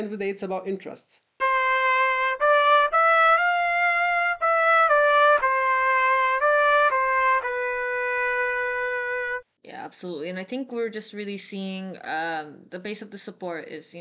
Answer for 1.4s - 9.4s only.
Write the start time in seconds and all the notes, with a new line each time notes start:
1.40 C5
2.40 D5
2.91 E5
3.37 F5
4.40 E5
4.88 D5
5.41 C5
6.40 D5
6.90 C5
7.42 B4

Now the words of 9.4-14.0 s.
Yeah, absolutely. And I think we're just really seeing um, the base of the support is, you